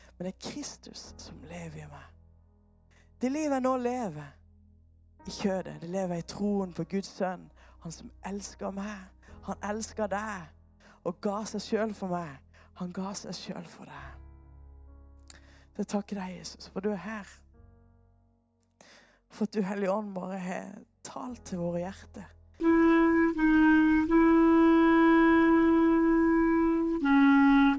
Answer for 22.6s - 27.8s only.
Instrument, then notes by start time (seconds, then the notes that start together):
clarinet
22.60 E4
23.34 D#4
24.07 E4
27.01 C#4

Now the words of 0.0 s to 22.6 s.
men det er Kristus som lever i meg. Det livet jeg nå lever i kjødet, det lever jeg i troen på Guds sønn. Han som elsker meg. Han elsker deg og ga seg sjøl for meg. Han ga seg sjøl for deg. Så jeg takker deg, Jesus, for du er her. For at du, Hellige Ånd, bare har talt til våre hjerter.